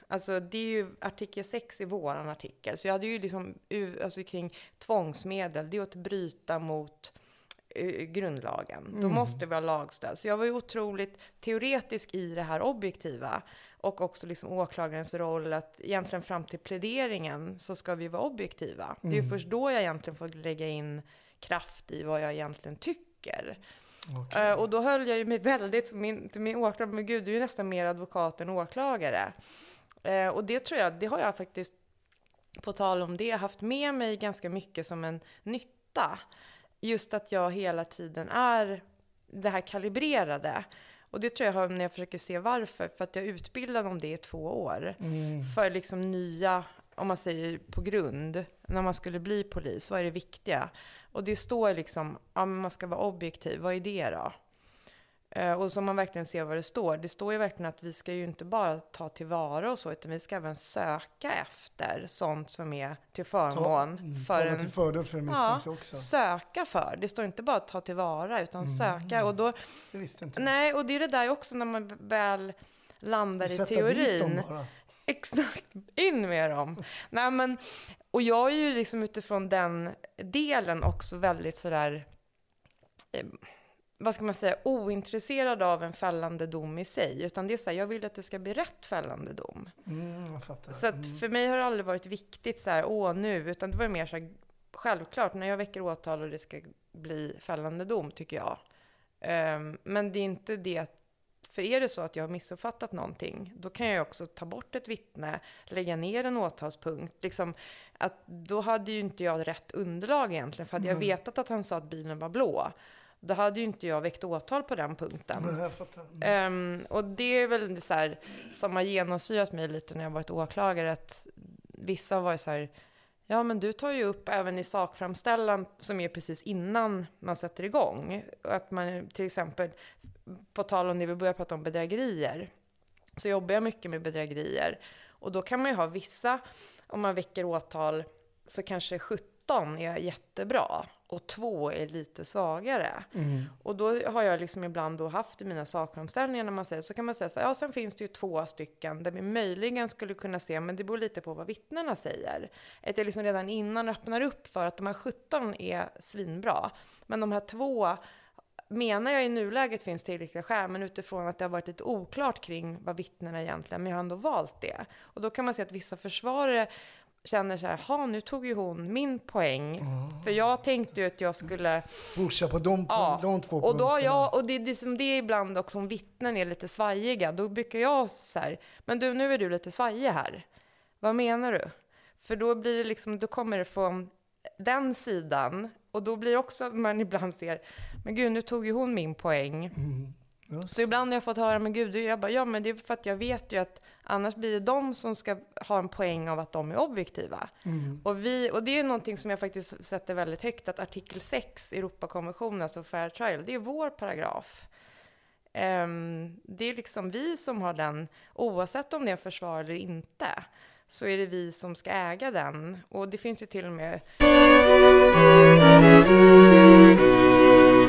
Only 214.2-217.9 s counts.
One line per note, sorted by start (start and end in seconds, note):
214.20 215.12 B3
214.20 214.63 D4
214.20 214.64 C#5
214.20 215.12 D5
214.65 215.11 F#4
214.65 215.58 B4
215.12 216.06 E3
215.12 215.58 G4
215.12 215.56 C#5
215.56 216.05 C#4
215.56 215.81 A#4
215.56 215.79 D5
215.81 216.04 G#4
215.81 216.04 E5
216.04 216.97 F#3
216.04 216.49 F#4
216.04 216.97 A#4
216.04 216.94 C#5
216.49 216.96 E4
216.94 217.89 B2
216.94 217.89 D#4
216.94 217.89 F#4
216.94 217.87 B4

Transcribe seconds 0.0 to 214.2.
Alltså det är ju artikel 6 i våran artikel. Så jag hade ju liksom, alltså kring tvångsmedel, det är att bryta mot eh, grundlagen. Då måste vi ha lagstöd. Så jag var ju otroligt teoretisk i det här objektiva. Och också liksom åklagarens roll att egentligen fram till pläderingen så ska vi vara objektiva. Det är ju först då jag egentligen får lägga in kraft i vad jag egentligen tycker. Eh, och då höll jag ju mig väldigt, min, min åklagare, men gud, du är ju nästan mer advokat än åklagare. Eh, och det tror jag, det har jag faktiskt, på tal om det, haft med mig ganska mycket som en nytta. Just att jag hela tiden är det här kalibrerade. Och det tror jag har när jag försöker se varför, för att jag utbildade om det i två år. För liksom nya, om man säger på grund, när man skulle bli polis, vad är det viktiga? Och det står liksom, ja men man ska vara objektiv, vad är det då? Eh, Och så man verkligen ser vad det står. Det står ju verkligen att vi ska ju inte bara ta tillvara och så, utan vi ska även söka efter sånt som är till förmån mm, för tala en... till fördel för den Ja, misstänkte också. söka för. Det står inte bara ta tillvara, utan söka. Och då, Det visste inte nej, och det är det där också när man väl landar i teorin. Exakt, in med dem. Nej, men, och jag är ju liksom utifrån den delen också väldigt sådär, eh, vad ska man säga, ointresserad av en fällande dom i sig. Utan det är så här, jag vill att det ska bli rätt fällande dom. Mm. Så att för mig har det aldrig varit viktigt så här, åh nu, utan det var mer så här, självklart när jag väcker åtal och det ska bli fällande dom tycker jag. Ehm, men det är inte det att för är det så att jag har missuppfattat någonting, då kan jag också ta bort ett vittne, lägga ner en åtalspunkt. Liksom, att då hade ju inte jag rätt underlag egentligen, för hade jag vetat att han sa att bilen var blå, då hade ju inte jag väckt åtal på den punkten. Mm. Mm. Ehm, och det är väl så här, som har genomsyrat mig lite när jag varit åklagare, att vissa har varit så här, ja men du tar ju upp även i sakframställan som är precis innan man sätter igång. Att man till exempel, på tal om det vi börjar prata om bedrägerier, så jobbar jag mycket med bedrägerier. Och då kan man ju ha vissa, om man väcker åtal, så kanske 70 17 är jättebra och två är lite svagare. Och då har jag liksom ibland då haft i mina sakframställningar när man säger, så kan man säga så här, ja sen finns det ju två stycken där vi möjligen skulle kunna se, men det beror lite på vad vittnena säger. Att jag liksom redan innan öppnar upp för att de här 17 är svinbra, men de här två menar jag i nuläget finns tillräckliga skäl, men utifrån att det har varit lite oklart kring vad vittnena egentligen, men jag har ändå valt det. Och då kan man se att vissa försvarare känner så här, ha nu tog ju hon min poäng. För jag tänkte ju att jag skulle... Pusha på de, Ja, de två och då punkterna. jag, och det, det, som det är ibland också om vittnen är lite svajiga, då brukar jag så här, men du nu är du lite svajig här. Vad menar du? För då blir det liksom, då kommer det från den sidan, och då blir också man ibland ser, men gud nu tog ju hon min poäng. Just. Så ibland har jag fått höra, men gud, jag bara, ja men det är för att jag vet ju att annars blir det de som ska ha en poäng av att de är objektiva. Och, vi, och det är någonting som jag faktiskt sätter väldigt högt, att artikel 6 i Europakonventionen, alltså fair trial, det är vår paragraf. Ehm, det är liksom vi som har den, oavsett om det är försvar eller inte, så är det vi som ska äga den. Och det finns ju till och med